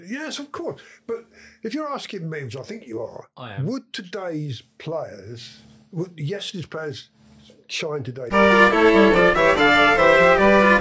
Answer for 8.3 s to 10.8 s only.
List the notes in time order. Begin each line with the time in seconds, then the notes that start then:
8.30 G3 G4 A#4 D5
8.51 F4
8.70 A3 E4 A4 C#5
8.93 G3
9.12 F3 F4 D5
9.34 E3 G4 C#5 E5
9.54 D3 A4 D5 F5
9.95 E3 G4 C5 E5
10.18 F3
10.38 G3 B4 D5
10.62 F4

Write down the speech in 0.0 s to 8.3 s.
it. Yes, of course. But if you're asking me, which I think you are, I am. would today's players, would yesterday's players shine today?